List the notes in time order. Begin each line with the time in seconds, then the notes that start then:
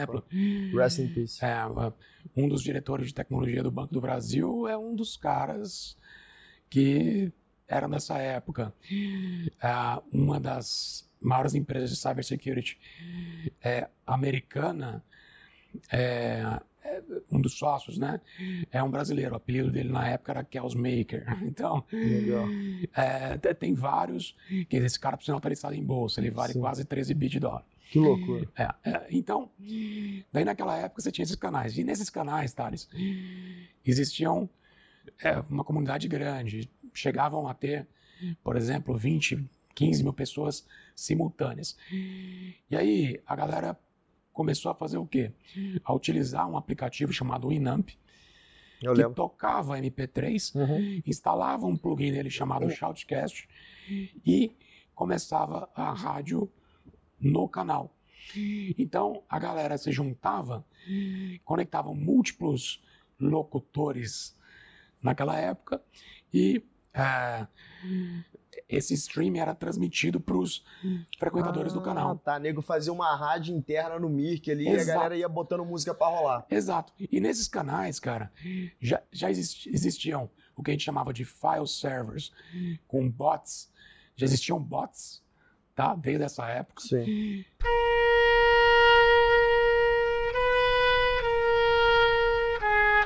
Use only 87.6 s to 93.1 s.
87.64 A#4
90.33 B4
91.22 A#4
92.61 G#4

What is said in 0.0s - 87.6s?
exemplo... Rest in peace. É, um dos diretores de tecnologia do Banco do Brasil é um dos caras que eram nessa época. Uh, uma das maiores empresas de cybersecurity é, americana, é, é, um dos sócios, né? É um brasileiro. O apelido dele na época era Kels Maker. Então, é, tem vários. Que esse cara, por sinal, está listado em bolsa. Ele vale Sim. quase 13 bi de dólar. Que loucura. É, é, então, daí naquela época você tinha esses canais. E nesses canais, Thales, existiam é, uma comunidade grande. Chegavam a ter, por exemplo, 20, 15 mil pessoas simultâneas. E aí a galera começou a fazer o quê? A utilizar um aplicativo chamado Inamp, Eu que lembro. tocava MP3, uhum. instalava um plugin nele chamado Shoutcast e começava a rádio no canal. Então a galera se juntava, conectavam múltiplos locutores naquela época e é, esse stream era transmitido para os frequentadores ah, do canal. Tá, nego fazia uma rádio interna no Mirk ali Exato. e a galera ia botando música para rolar. Exato. E nesses canais, cara, já, já existiam o que a gente chamava de file servers com bots. Já existiam bots, tá? Desde essa época. Sim.